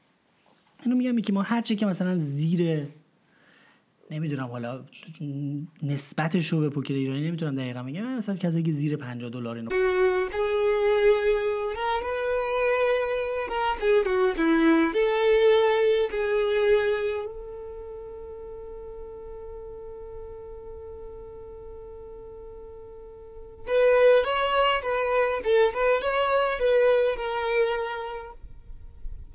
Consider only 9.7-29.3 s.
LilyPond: \new Staff \with { instrumentName = "violin" } { \time 4/4 \tempo 4 = 103 fis'4 gis'2~ gis'8 ais'8 | b'2~ b'8 ais'8 gis'8 fis'8 | e'4 a'2 gis'4~ | gis'4 a'2.~ |
a'1~ | a'1 | b'4 cis''4 b'4 a'8 b'8 | cis''4 b'4 ais'2 | }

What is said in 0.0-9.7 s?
اینو میگم میکی ما هرچی که مثلا زیر نمی‌دونم حالا نسبتش رو به پوکر ایرانی نمی‌تونم دقیقا بگم مثلا کسایی که زیر 50 دلار اینو